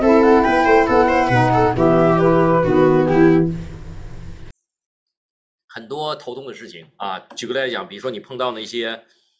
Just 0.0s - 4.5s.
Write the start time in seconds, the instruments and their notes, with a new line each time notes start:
0.00 tuba C4, saxophone E4, viola A4, flute E5
0.23 flute F#5
0.42 tuba B3, viola B4, flute G5
0.65 tuba A3, viola C5
0.86 tuba B3, viola A4, flute F#5
1.08 viola C5
1.27 tuba B2, saxophone D#4, viola B4
1.52 viola A4
1.73 tuba E3, saxophone B3, viola G4, flute E5
2.18 saxophone E4, flute B4
2.62 tuba D#3, saxophone B3, viola F#4
3.05 tuba E3, viola E4, flute G4